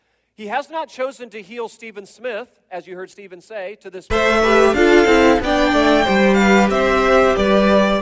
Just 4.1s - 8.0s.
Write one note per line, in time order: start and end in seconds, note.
4.10 4.73 A3
4.10 4.39 A4
4.10 4.41 C5
4.10 4.73 E5
4.42 4.76 G4
4.42 4.74 B4
4.73 5.05 D4
4.73 5.07 F4
4.73 5.41 A4
4.73 5.39 F5
5.05 5.38 C4
5.05 5.40 E4
5.40 5.73 B3
5.40 6.05 D4
5.40 6.04 D5
5.40 6.34 G5
5.73 6.06 A3
6.04 6.69 G3
6.04 8.00 G4
6.04 6.37 C5
6.34 6.72 B4
6.34 6.66 F5
6.69 7.35 C4
6.69 7.37 C5
6.69 7.35 E5
7.36 8.02 G3
7.36 8.02 B4
7.36 8.01 D5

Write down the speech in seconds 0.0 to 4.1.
He has not chosen to heal Stephen Smith, as you heard Stephen say, to this